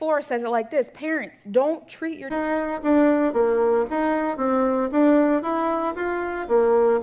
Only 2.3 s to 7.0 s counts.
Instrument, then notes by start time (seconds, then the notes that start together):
bassoon
2.30 D#4
2.83 D4
3.33 A#3
3.90 D#4
4.37 C4
4.91 D4
5.42 E4
5.95 F4
6.47 A#3